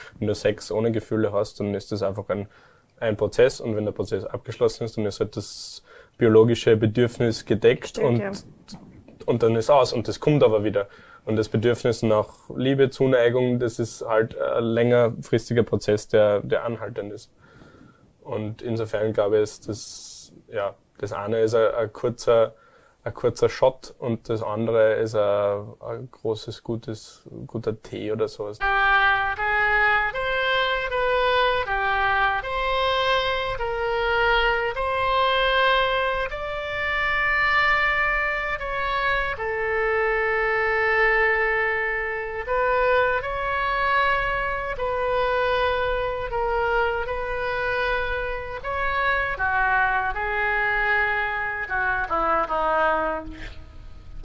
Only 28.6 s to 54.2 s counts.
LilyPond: \new Staff \with { instrumentName = "oboe" } { \time 4/4 \tempo 4 = 78 g'4 gis'4 c''4 b'4 | g'4 c''4. ais'4. | c''2 d''2~ | d''4 cis''4 a'2~ |
a'2 b'4 cis''4~ | cis''4 b'2 ais'4 | b'2 cis''4 fis'4 | gis'2 fis'8 e'8 dis'4 | }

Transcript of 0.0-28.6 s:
Wenn du Sex ohne Gefühle hast, dann ist das einfach ein, ein Prozess und wenn der Prozess abgeschlossen ist, dann ist halt das biologische Bedürfnis gedeckt Stimmt, und, ja. und dann ist aus und das kommt aber wieder. Und das Bedürfnis nach Liebe, Zuneigung, das ist halt ein längerfristiger Prozess, der, der anhaltend ist. Und insofern glaube ich, ist das, ja, das eine ist ein, ein kurzer, ein kurzer Shot und das andere ist ein, ein großes, gutes, guter Tee oder sowas,